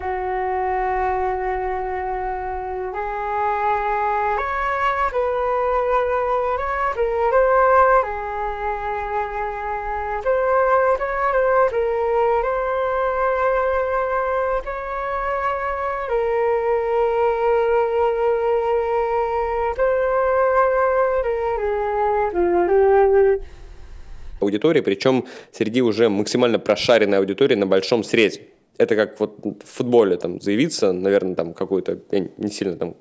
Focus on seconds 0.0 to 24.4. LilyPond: \new Staff \with { instrumentName = "flute" } { \time 4/4 \tempo 4 = 82 fis'1 | gis'2 cis''4 b'4~ | b'4 cis''8 ais'8 c''4 gis'4~ | gis'2 c''4 cis''8 c''8 |
ais'4 c''2. | cis''2 ais'2~ | ais'2. c''4~ | c''4 ais'8 gis'4 f'8 g'4 | }